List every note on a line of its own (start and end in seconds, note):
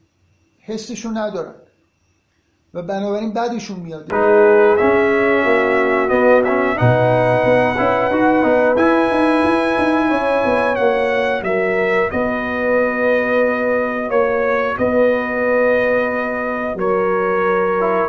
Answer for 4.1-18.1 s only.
4.10 4.77 G#3
4.10 4.78 D#4
4.10 5.42 G#4
4.10 4.76 B4
4.76 6.08 C#4
4.76 5.44 C#4
4.76 6.08 E5
5.42 6.10 A#3
5.42 6.75 F#4
6.08 6.42 B3
6.08 6.77 B3
6.08 6.42 D#5
6.44 6.76 C#4
6.44 6.77 E5
6.76 7.44 B2
6.76 7.76 D#4
6.76 10.08 B4
6.76 8.76 F#5
7.44 7.77 B3
7.77 8.10 C#4
7.77 8.11 E4
8.10 8.43 D#4
8.10 8.42 F#4
8.42 8.76 B3
8.42 8.76 D#4
8.76 9.09 E4
8.76 10.75 E4
8.76 10.75 G#5
9.10 9.43 D#4
9.43 9.77 E4
9.77 10.11 D#4
10.08 10.44 C#4
10.08 11.41 C#5
10.45 10.78 B3
10.75 11.42 A#3
10.75 17.75 F#4
10.75 11.42 F#5
11.42 12.08 F#3
11.42 12.12 A#4
11.42 12.10 E5
12.11 14.10 B3
12.11 14.07 B4
12.11 14.10 D#5
14.07 14.76 A#3
14.07 14.74 C#5
14.07 14.77 C#5
14.78 16.74 B3
14.78 16.77 B4
14.78 16.78 D#5
16.74 18.08 F#3
16.74 18.09 A#4
16.74 18.09 C#5
17.79 18.09 E4